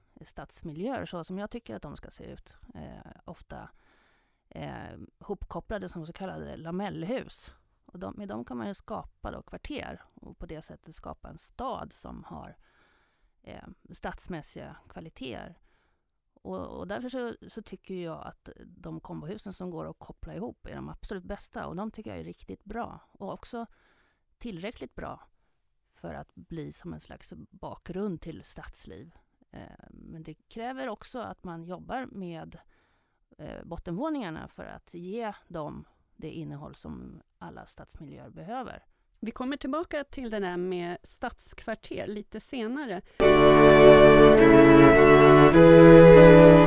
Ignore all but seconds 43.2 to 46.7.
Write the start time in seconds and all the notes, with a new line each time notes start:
43.20 D3 A3 F#4 D5
44.37 C#3 E4 E5
44.95 D3 F#4
45.51 E3 E4 G#4 B4
46.14 D4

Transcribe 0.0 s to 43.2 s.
stadsmiljöer så som jag tycker att de ska se ut. Eh, ofta eh, hopkopplade som så kallade lamellhus. Och de, med dem kan man skapa då kvarter och på det sättet skapa en stad som har eh, stadsmässiga kvaliteter. Och, och därför så, så, tycker jag att de kombohusen som går att koppla ihop är de absolut bästa och de tycker jag är riktigt bra och också tillräckligt bra för att bli som en slags bakgrund till stadsliv. Eh, men det kräver också att man jobbar med eh, bottenvåningarna för att ge dem det innehåll som alla stadsmiljöer behöver. Vi kommer tillbaka till det där med stadskvarter lite senare.